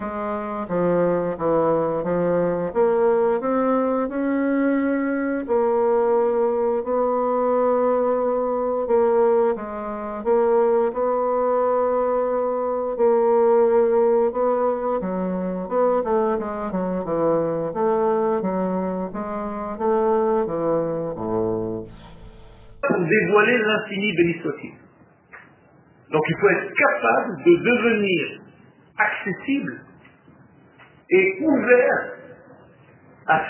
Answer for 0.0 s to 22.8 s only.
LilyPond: \new Staff \with { instrumentName = "bassoon" } { \time 4/4 \tempo 4 = 88 gis4 f4 e4 f4 | ais4 c'4 cis'2 | ais2 b2~ | b4 ais4 gis4 ais4 |
b2. ais4~ | ais4 b4 fis4 b8 a8 | gis8 fis8 e4 a4 fis4 | gis4 a4 e4 a,4 | }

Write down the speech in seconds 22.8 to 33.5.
pour dévoiler l'infini béni soit-il. Donc il faut être capable de devenir accessible et ouvert à